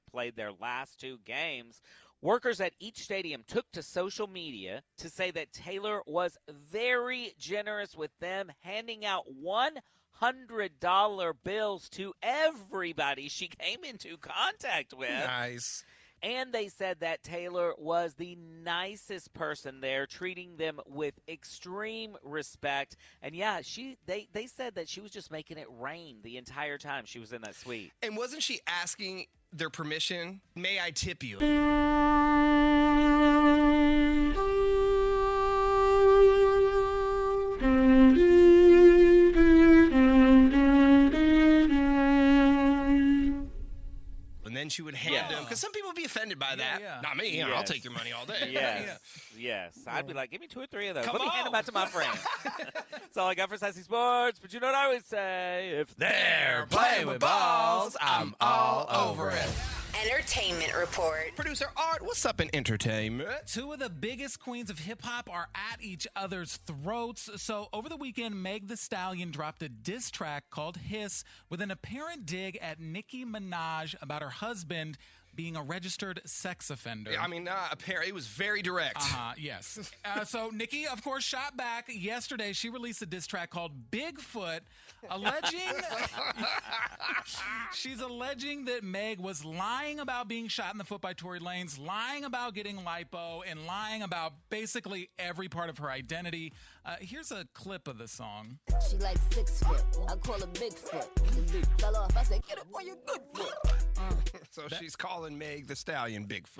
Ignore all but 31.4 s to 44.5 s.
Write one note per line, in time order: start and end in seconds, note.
31.40 34.34 D4
34.35 37.58 G4
37.61 38.16 C4
38.16 39.34 F4
39.34 39.91 E4
39.91 40.50 C4
40.52 41.11 C#4
41.12 41.68 D#4
41.68 43.45 C#4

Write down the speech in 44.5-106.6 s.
And then she would hand Yeah. them because some people would be offended by that. yeah. Not me. you know, I'll take your money all day. Yes, yes. I'd be like, give me two or three of those. Come Let me hand them out to my friends. That's all I got for Sassy Sports. But you know what I always say? If They're playing with balls. I'm all over it. Entertainment report. Producer Art, what's up in entertainment? Two of the biggest queens of hip hop are at each other's throats. So, over the weekend, Meg the Stallion dropped a diss track called Hiss with an apparent dig at Nicki Minaj about her husband being a registered sex offender. I mean, uh, apparently it was very direct. Uh-huh, yes. Uh, so Nicki, of course, shot back yesterday. She released a diss track called Bigfoot, alleging she's alleging that Meg was lying about being shot in the foot by Tory Lanez, lying about getting lipo, and lying about basically every part of her identity. Uh, here's a clip of the song. She like six foot. I call her Bigfoot. The big fell off. I said, get up on your good foot. so she's calling Meg the Stallion Bigfoot.